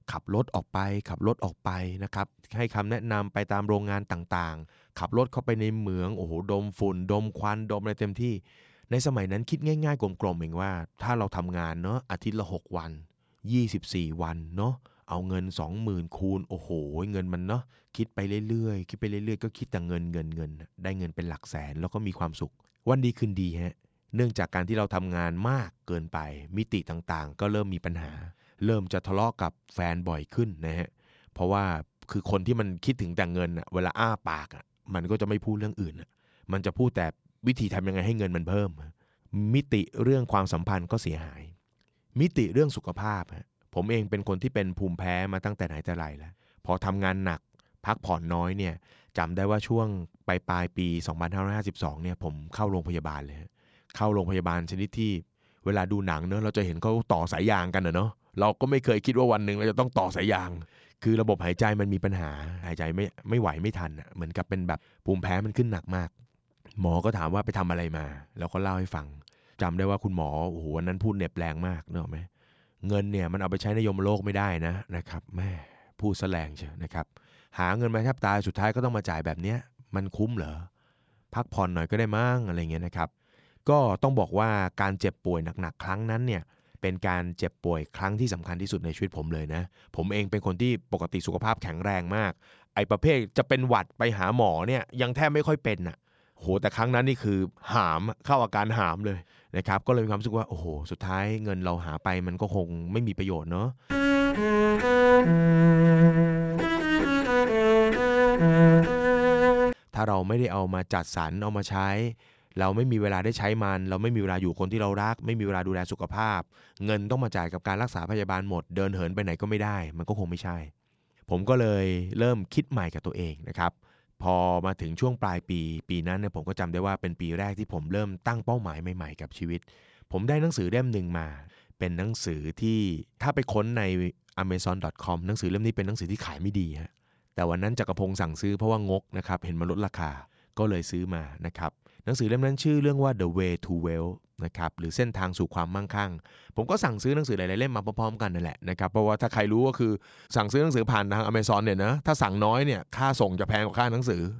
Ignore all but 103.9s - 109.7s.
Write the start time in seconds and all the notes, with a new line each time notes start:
103.90 C#4
104.35 G#3
104.81 B3
105.24 E3
106.61 E4
106.80 D#4
107.03 C#4
107.25 B3
107.47 A3
107.95 B3
108.38 E3
108.85 B3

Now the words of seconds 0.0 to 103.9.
ขับรถออกไปขับรถออกไปนะครับให้คำแนะนำไปตามโรงงานต่างๆ ขับรถเข้าไปในเหมืองโอ้โหดมฝุ่น ดมควันดมอะไรเต็มที่ในสมัยนั้นคิดง่ายๆกลมๆเองว่า ถ้าเราทำงานเนาะอาทิตย์ละ 6 วัน 24 วันเนาะ เอาเงิน 20,000 คูณโอ้โห เงินมันเนาะคิดไปเรื่อยๆ คิดไปเรื่อยๆ ก็คิดแต่เงินเงินเงินได้เงินเป็นหลักแสนแล้วก็มีความสุขวันดีคืนดีฮะเนื่องจากการที่เราทำงานมากเกินไปมิติต่างๆ ก็เริ่มมีปัญหาเริ่มจะทะเลาะกับแฟนบ่อยขึ้นนะฮะเพราะว่าคือคนที่มันคิดถึงแต่เงินอะเวลาอ้าปากอะมันก็จะไม่พูดเรื่องอื่นมันจะพูดแต่วิธีทำยังไงให้เงินมันเพิ่มมิติเรื่องความสัมพันธ์ก็เสียหายมิติเรื่องสุขภาพผมเองเป็นคนที่เป็นภูมิแพ้มาตั้งแต่ไหนแต่ไรแล้วพอทำงานหนักพักผ่อนน้อยเนี่ยจำได้ว่าช่วงปลายปลายปี 2552 เนี่ยผมเข้าโรงพยาบาลเลย เข้าโรงพยาบาลชนิดที่เวลาดูหนังเนอะเราจะเห็นเขาต่อสายยางกันเนอะเราก็ไม่เคยคิดว่าวันหนึ่งเราจะต้องต่อสายยางคือระบบหายใจมันมีปัญหาหายใจไม่ไม่ไหวไม่ทันเหมือนกับเป็นแบบภูมิแพ้มันขึ้นหนักมากหมอก็ถามว่าไปทำอะไรมาแล้วก็เล่าให้ฟังจำได้ว่าคุณหมอโอ้โหวันนั้นพูดเหน็บแรงมากเนอะไหมเงินเนี่ยมันเอาไปใช้ในยมโลกไม่ได้นะนะครับแม่พูดแสลงเชียนะครับหาเงินมาแทบตายสุดท้ายก็ต้องมาจ่ายแบบเนี้ยมันคุ้มเหรอพักผ่อนหน่อยก็ได้มั้งอะไรเงี้ยนะครับก็ต้องบอกว่าการเจ็บป่วยหนักๆครั้งนั้นเนี่ยเป็นการเจ็บป่วยครั้งที่สำคัญที่สุดในชีวิตผมเลยนะผมเองเป็นคนที่ปกติสุขภาพแข็งแรงมากไอ้ประเภทจะเป็นหวัดไปหาหมอเนี่ยยังแทบไม่ค่อยเป็นอะโหแต่ครั้งนั้นนี่คือหามเข้าอาการหามเลยนะครับก็เลยมีความรู้สึกว่าโอ้โหสุดท้ายเงินเราหาไปมันก็คงไม่มีประโยชน์เนาะ